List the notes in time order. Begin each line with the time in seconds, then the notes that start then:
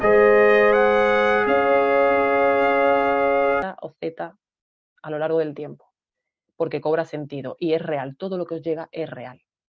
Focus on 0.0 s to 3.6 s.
0.00 G#3 G#4 C5 D#5
0.72 F#5
1.46 C#4 C#5 F5